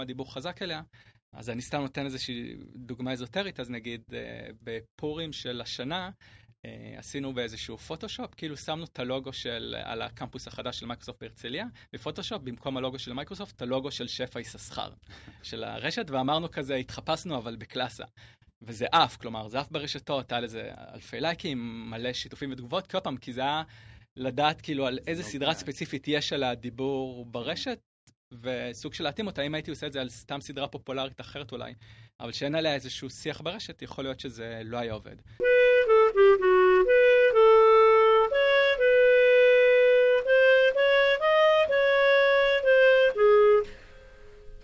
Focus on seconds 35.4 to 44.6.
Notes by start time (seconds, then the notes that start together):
35.40 B4
35.86 A4
36.14 G4
36.38 F#4
36.85 B4
37.33 A4
38.30 C#5
38.78 B4
40.25 C5
40.74 C#5
41.20 D#5
41.68 C#5
42.63 C5
43.15 G#4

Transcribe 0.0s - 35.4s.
דיבור חזק אליה, אז אני סתם נותן איזושהי דוגמה אזוטרית, אז נגיד אה, בפורים של השנה, אה, עשינו באיזשהו פוטושופ, כאילו שמנו את הלוגו של, על הקמפוס החדש של מייקרוסופט בהרצליה, בפוטושופ, במקום הלוגו של מייקרוסופט, את הלוגו של שפע יששכר של הרשת, ואמרנו כזה, התחפשנו אבל בקלאסה. וזה עף, כלומר, זה עף ברשתות, היה לזה אלפי לייקים, מלא שיתופים ותגובות, כל פעם, כי זה היה לדעת כאילו על איזה לא סדרה ספציפית יש על הדיבור ברשת, וסוג של להתאים אותה, אם הייתי עושה את זה על סתם סדרה פופולרית אחרת אולי, אבל שאין עליה איזשהו שיח ברשת, יכול להיות שזה לא היה עובד.